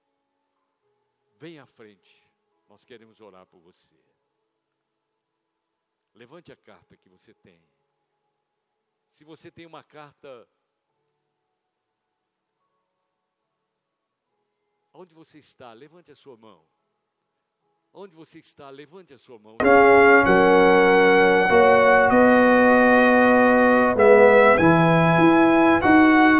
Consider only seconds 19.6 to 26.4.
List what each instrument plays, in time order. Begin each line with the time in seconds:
19.60 tuba C#4, trombone C#4, horn G#4, trumpet F5
20.25 tuba F#3, horn A#4, trumpet F#5
21.49 tuba A#3, trombone F#4, horn C#5
22.09 tuba B3, horn B4, trumpet D#5
23.95 tuba G#3, trombone B3, trumpet E5
24.57 tuba E3, trombone E4, trumpet G#5
25.17 tuba E4
25.81 tuba D#4, trombone F#4, trumpet F#5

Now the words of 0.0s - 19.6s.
Vem à frente, nós queremos orar por você. Levante a carta que você tem. Se você tem uma carta Onde você está, levante a sua mão. Onde você está, levante a sua mão.